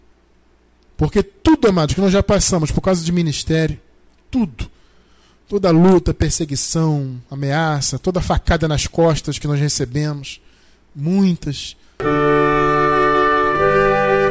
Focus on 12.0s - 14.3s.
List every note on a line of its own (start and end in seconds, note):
12.00 13.56 D3
12.00 13.54 F#4
12.00 13.55 A4
12.00 14.31 D5
13.55 14.31 G3
13.55 14.31 G4
13.55 14.31 B4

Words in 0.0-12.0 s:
Porque tudo, amados, que nós já passamos por causa de ministério, tudo. toda luta, perseguição, ameaça, toda facada nas costas que nós recebemos, muitas,